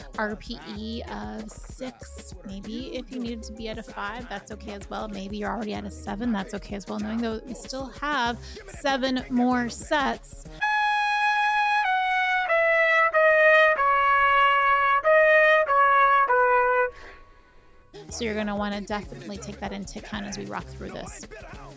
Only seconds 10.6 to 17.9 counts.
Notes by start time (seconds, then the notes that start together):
10.60 G#5
11.84 F#5
12.48 E5
13.13 D#5
13.76 C#5
15.03 D#5
15.66 C#5
16.28 B4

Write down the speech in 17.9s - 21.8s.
So you're going to want to definitely take that into account as we rock through this.